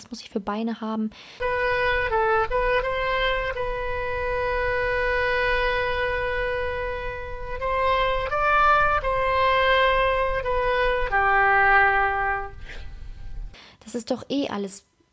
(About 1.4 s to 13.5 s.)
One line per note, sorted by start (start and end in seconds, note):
1.40 2.10 B4
2.10 2.45 A4
2.50 2.82 B4
2.82 3.53 C5
3.55 7.60 B4
7.60 8.30 C5
8.30 9.00 D5
9.02 10.43 C5
10.43 11.10 B4
11.10 12.51 G4